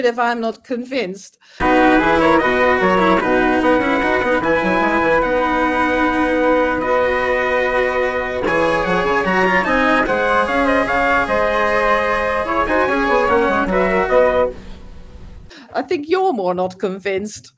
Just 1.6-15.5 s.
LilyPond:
<<
  \new Staff \with { instrumentName = "trumpet" } { \time 4/4 \tempo 4 = 149 b'4. cis''8 dis''4 cis''4 | b'4 fis''2 gis''4~ | gis''4 fis''2.~ | fis''4 dis''2.~ |
dis''4 gis''4 fis''8 gis''8 ais''4 | gis''4 fis''4 f''8 dis''8 f''4 | dis''2. cis''8 gis''8~ | gis''4 fis''4 e''4 dis''4 | }
  \new Staff \with { instrumentName = "flute" } { \time 4/4 fis'4 gis'8 ais'8 b'4 ais'4 | fis'4 b'2.~ | b'1~ | b'1~ |
b'4 cis''2. | dis''4 c''4 cis''8 c''8 cis''4 | c''2. cis''8 c''8 | cis''2 b'8 ais'8 b'4 | }
  \new Staff \with { instrumentName = "cello" } { \time 4/4 dis'4 e'4 fis'4. e'8 | dis'4. e'8 fis'8 dis'8 e'4~ | e'4 dis'2.~ | dis'4 fis'2.~ |
fis'4 gis'2 fis'8 f'8 | dis'4 gis'2.~ | gis'2.~ gis'8 fis'8 | gis'4 cis'4 fis'2 | }
  \new Staff \with { instrumentName = "bassoon" } { \time 4/4 b4 e4 b,4 fis4 | b,4 b8 cis'8 dis'8 b8 e8 fis8 | gis8 e8 b2.~ | b1~ |
b4 e4 f8 cis8 fis4 | c'4 gis4 cis'4 cis4 | gis2. e'8 dis'8 | cis'8 b8 ais8 gis8 fis4 b4 | }
>>